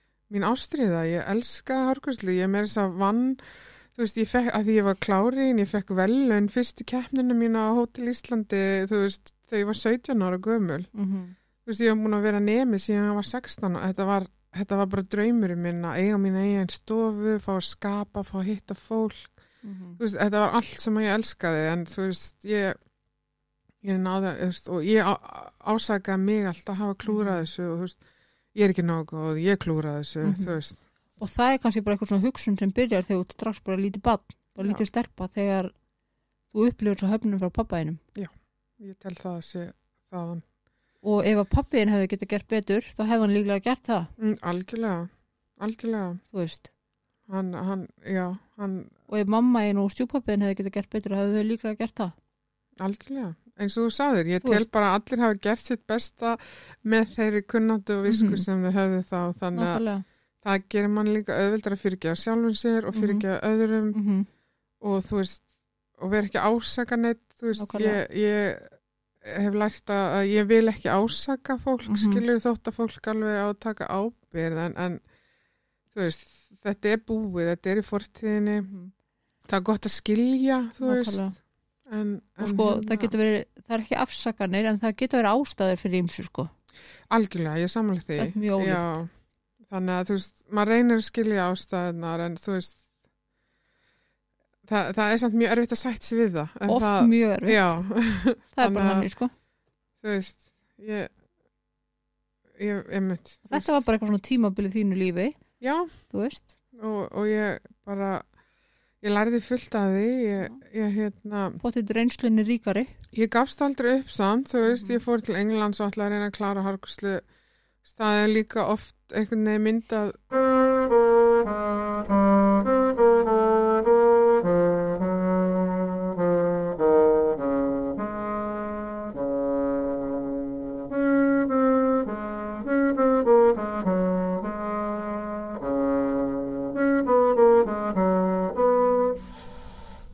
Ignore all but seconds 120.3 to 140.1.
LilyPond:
\new Staff \with { instrumentName = "bassoon" } { \time 4/4 \tempo 4 = 102 c'4 ais4 gis4 g4 | c'8 ais8 a4 ais4 f4 | fis2 f4 dis4 | cis4 gis2 cis4~ |
cis2 cis'4 c'4 | gis4 cis'8 c'8 ais8 gis8 fis4 | gis2 cis2 | cis'8 b8 ais8 gis8 fis4 b4 | }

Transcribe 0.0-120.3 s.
mín ástriða, ég elskaði hárgræslu, ég meira þess að vann, þú veist, ég fekk, að því ég var klárin, ég fekk velun fyrstu keppninu mína á Hótel Íslandi, þú veist, þegar ég var 17 ára gömul. mm -hmm. Þú veist, ég var múin að vera nemi síðan ég var 16 og þetta var, þetta var bara draumurinn minn að eiga mín eigin stofu, fá að skapa, fá að hitta fólk, þú veist, þetta var allt sem ég elskaði en þú veist, ég ég náði, þú veist, og ég á- ásakaði mig alltaf að hafa klúrað þessu og þú veist, ég er ekki nógu góð, ég klúrað þessu, Mhm. þú veist. Og það er kannski bara eitthvað svona hugsun sem byrjar þegar þú strax bara lítið bann og Já. lítið stelpa þegar þú upplifur svo höfnum frá pappaðinum ég tel það að sé þaðan og ef að pappiðin hefði getað gert betur þá hefði hann líklega gert það, mm, algjörlega, algjörlega þú veist hann, hann, já, hann og ef mammaðin og stjúpappiðin hefði getað gert betur þá hefði þau líklega gert það Algjörlega, eins og þú sagðir, ég Þú tel veist. bara að allir hafa gert sitt besta með þeirri kunnandi og visku Mhm. sem þau höfðu þá, þannig að nákvæmlega það gerir mann líka auðvildar að fyrirgefa sjálfum sér og Mhm. fyrirgefa öðrum mm -hmm. og þú veist, og vera ekki ásaka neitt, þú veist, Nákvæmlega. ég, ég hef lært að ég vil ekki ásaka fólk, Mhm. skilur þótt að fólk alveg á að taka ábyrð en, en veist, þetta er búið, þetta er í fortíðinni. Það er gott að skilja, þú veist en, og sko hérna- það getur verið, það er ekki afsakanir en það getur verið ástæður fyrir ímsu sko. Algjörlega, ég samla því. Þannig að þú veist, maður reynir að skilja ástæðunar en þú veist, það, það er samt mjög erfitt að sætt sig við það. en oft það, mjög erfitt, Já, það er bara þannig sko. þú veist, ég, ég, ég mynd. þetta var bara eitthvað svona tímabilið þínu lífi. Já, þú veist, og, og ég bara, ég lærði fullt af því, ég, ég hérna, potið reynslunni ríkari. Ég gafst aldrei upp samt, þú veist, Mhm. ég fór til Englands og ætlaði að reyna að klára harkuslu, er líka oft einhvern veginn myndað